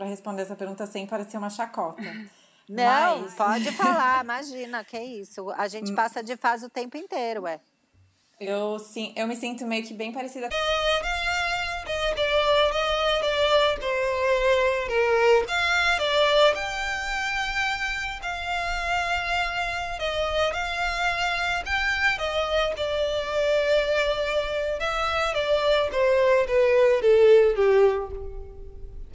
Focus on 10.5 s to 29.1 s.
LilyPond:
\new Staff \with { instrumentName = "violin" } { \time 4/4 \tempo 4 = 109 dis''4 f''4. dis''8 d''4 | dis''4 d''4 c''2 | ais'4 f''4 d''4 g''4~ | g''2 f''2~ |
f''4~ f''16 dis''4 f''4.~ f''16~ | f''16 g''4 dis''4 d''4.~ d''16~ | d''2 e''4 d''4 | c''4 b'4 a'4 g'4 | }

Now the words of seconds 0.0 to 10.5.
responder essa pergunta sem parecer uma chacota. Não, Mas- pode falar, imagina, que isso. A gente passa de fase o tempo inteiro, ué. Eu, sim, eu me sinto meio que bem parecida